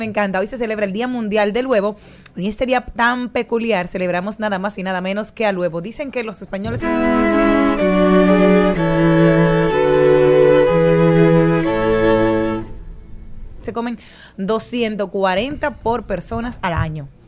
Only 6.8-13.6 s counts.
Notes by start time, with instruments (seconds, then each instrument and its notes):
6.80 cello G#3, viola B3, violin E4 E5
7.31 viola C#4
7.77 cello F#3, viola D4, violin F#4 D5
8.26 violin G#4
8.74 cello E3, viola E4, violin A4 C#5
9.70 cello D3, viola F#4, violin B4
10.65 cello E3, viola E4, violin G#4
11.62 cello A2, violin A4 C#5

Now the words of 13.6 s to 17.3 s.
se comen 240 por personas al año.